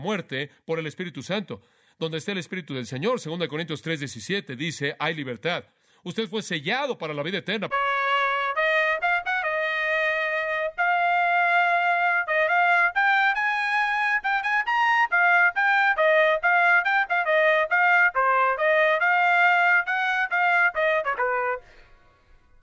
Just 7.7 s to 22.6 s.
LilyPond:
\new Staff \with { instrumentName = "trumpet" } { \time 4/4 \tempo 4 = 138 cis''2 dis''4 f''8 fis''8 | dis''2. f''4~ | f''2~ f''8 dis''8 f''4 | g''4 gis''2 g''8 gis''8 |
ais''4 f''4 g''4 dis''4 | f''4 g''8 f''8 dis''4 f''4 | c''4 dis''4 f''2 | fis''4 f''4 dis''8. cis''16 b'4 | }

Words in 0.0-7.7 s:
muerte, por el Espíritu Santo. Donde está el Espíritu del Señor, 2 Corintios 3, 17, dice, hay libertad. Usted fue sellado para la vida eterna